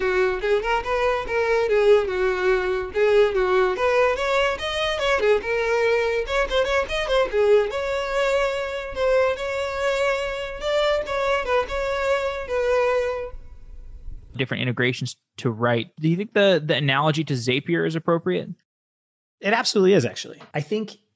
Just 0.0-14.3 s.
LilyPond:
\new Staff \with { instrumentName = "violin" } { \time 4/4 \tempo 4 = 144 fis'4 gis'8 ais'8 b'4 ais'4 | gis'4 fis'2 gis'4 | fis'4 b'4 cis''4 dis''4 | cis''8 gis'8 ais'2 cis''8 c''8 |
cis''8 dis''8 c''8 gis'4 cis''4.~ | cis''4. c''4 cis''4.~ | cis''4. d''4 cis''4 b'8 | cis''2 b'2 | }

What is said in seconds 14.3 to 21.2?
different integrations to write. Do you think the the analogy to Zapier is appropriate? It absolutely is actually. I think